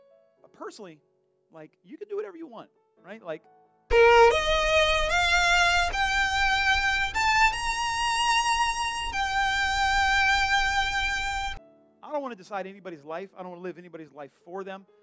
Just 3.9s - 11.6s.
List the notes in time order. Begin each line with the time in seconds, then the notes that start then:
3.91 A#4
4.30 D#5
5.09 F5
5.92 G5
7.14 A5
7.52 A#5
9.12 G5